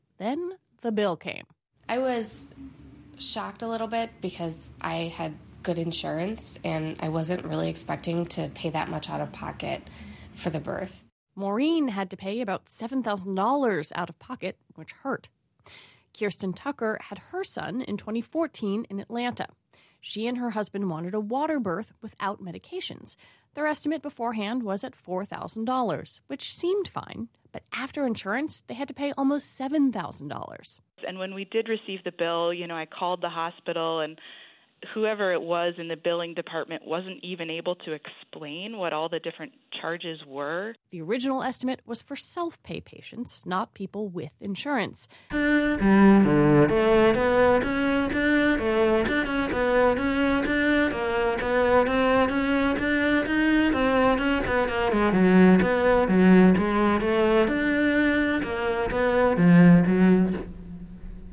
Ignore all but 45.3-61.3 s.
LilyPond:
\new Staff \with { instrumentName = "cello" } { \time 4/4 \tempo 4 = 128 d'4 g4 d4 a4 | b4 cis'4 d'4 a4 | d'8 cis'8 b4 cis'4 d'4 | ais4 b4 c'4 cis'4 |
d'4 dis'4 c'4 cis'8 b8 | ais8 gis8 fis4 b4 fis4 | gis4 a4 d'2 | ais4 b4 f4 fis4 | }